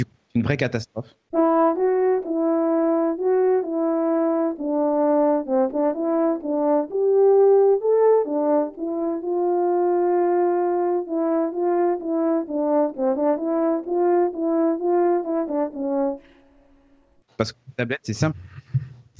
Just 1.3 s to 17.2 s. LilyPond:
\new Staff \with { instrumentName = "horn" } { \time 4/4 \tempo 4 = 129 e'4 fis'4 e'2 | fis'4 e'2 d'4~ | d'4 c'8 d'8 e'4 d'4 | g'2 a'4 d'4 |
e'4 f'2.~ | f'4 e'4 f'4 e'4 | d'4 c'8 d'8 e'4 f'4 | e'4 f'4 e'8 d'8 cis'4 | }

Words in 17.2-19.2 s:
Parce que les tablettes, c'est simple.